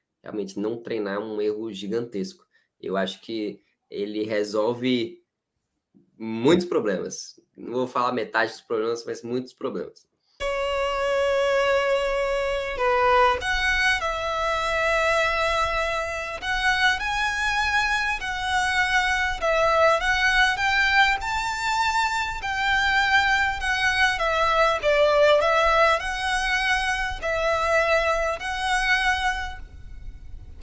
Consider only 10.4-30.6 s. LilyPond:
\new Staff \with { instrumentName = "violin" } { \time 4/4 \tempo 4 = 100 cis''1 | b'4 fis''4 e''2~ | e''2 fis''4 gis''4~ | gis''4 fis''2 e''4 |
fis''4 g''4 a''2 | g''2 fis''4 e''4 | d''4 e''4 fis''2 | e''2 fis''2 | }